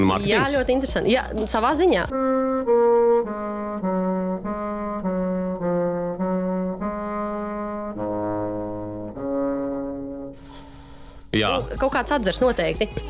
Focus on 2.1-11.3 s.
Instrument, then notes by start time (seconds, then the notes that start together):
bassoon
2.10 C4
2.65 A#3
3.23 G#3
3.81 F#3
4.43 G#3
5.02 F#3
5.59 F3
6.17 F#3
6.80 G#3
7.94 G#2
9.14 C#3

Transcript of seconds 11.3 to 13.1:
Jā. Nu, kaut kāds atzars noteikti.